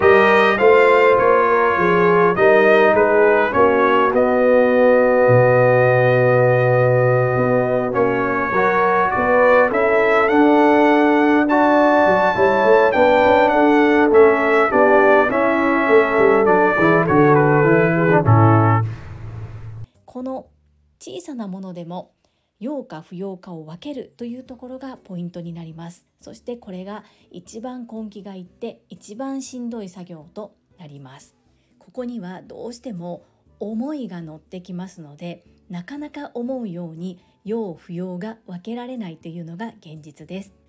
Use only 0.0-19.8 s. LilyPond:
<<
  \new Staff \with { instrumentName = "trumpet" } { \time 4/4 \tempo 4 = 102 dis''4 f''4 cis''2 | dis''4 b'4 cis''4 dis''4~ | dis''1~ | dis''4. cis''2 d''8~ |
d''8 e''4 fis''2 a''8~ | a''2 g''4 fis''4 | e''4 d''4 e''2 | d''4 cis''8 b'4. a'4 | }
  \new Staff \with { instrumentName = "horn" } { \time 4/4 ais'4 c''4. ais'8 gis'4 | ais'4 gis'4 fis'2~ | fis'1~ | fis'2~ fis'8 ais'4 b'8~ |
b'8 a'2. d''8~ | d''4 cis''4 b'4 a'4~ | a'4 g'4 e'4 a'4~ | a'8 gis'8 a'4. gis'8 e'4 | }
  \new Staff \with { instrumentName = "trombone" } { \time 4/4 g'4 f'2. | dis'2 cis'4 b4~ | b1~ | b4. cis'4 fis'4.~ |
fis'8 e'4 d'2 fis'8~ | fis'4 e'4 d'2 | cis'4 d'4 cis'2 | d'8 e'8 fis'4 e'8. d'16 cis'4 | }
  \new Staff \with { instrumentName = "tuba" } { \time 4/4 g4 a4 ais4 f4 | g4 gis4 ais4 b4~ | b4 b,2.~ | b,8 b4 ais4 fis4 b8~ |
b8 cis'4 d'2~ d'8~ | d'8 fis8 g8 a8 b8 cis'8 d'4 | a4 b4 cis'4 a8 g8 | fis8 e8 d4 e4 a,4 | }
>>